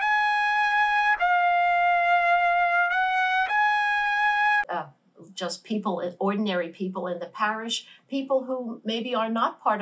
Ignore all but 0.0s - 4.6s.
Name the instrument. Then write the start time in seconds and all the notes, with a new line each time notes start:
trumpet
0.00 G#5
1.19 F5
2.90 F#5
3.48 G#5